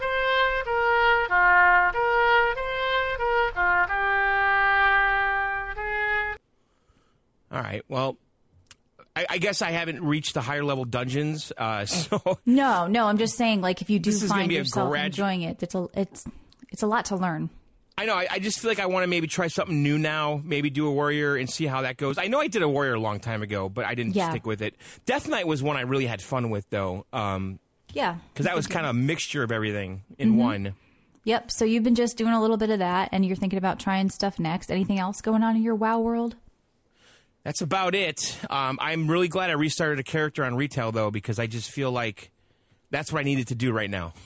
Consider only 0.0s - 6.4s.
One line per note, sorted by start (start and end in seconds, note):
0.00 0.64 C5
0.66 1.29 A#4
1.29 1.92 F4
1.94 2.56 A#4
2.56 3.18 C5
3.18 3.50 A#4
3.55 3.87 F4
3.88 5.75 G4
5.75 6.37 G#4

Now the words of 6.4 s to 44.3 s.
All right. Well, I, I guess I haven't reached the higher level dungeons, uh, so No, no, I'm just saying, like, if you do find yourself gradu- enjoying it, it's a, it's, it's a lot to learn. I know. I, I just feel like I want to maybe try something new now. Maybe do a warrior and see how that goes. I know I did a warrior a long time ago, but I didn't Yeah. stick with it. Death Knight was one I really had fun with, though, because Yeah. Because that was kind of a mixture of everything in Mm-hmm. one. Yep. So you've been just doing a little bit of that and you're thinking about trying stuff next. Anything else going on in your WoW world? That's about it. Um, I'm really glad I restarted a character on retail though, because I just feel like that's what I needed to do right now.